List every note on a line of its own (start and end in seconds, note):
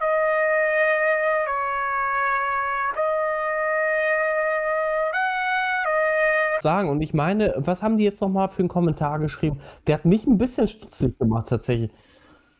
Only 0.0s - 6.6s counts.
0.00 1.46 D#5
1.46 2.92 C#5
2.95 5.12 D#5
5.12 5.85 F#5
5.85 6.58 D#5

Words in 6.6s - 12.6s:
sagen. Und ich meine, was haben die jetzt nochmal für einen Kommentar geschrieben? Der hat mich ein bisschen stutzig gemacht, tatsächlich.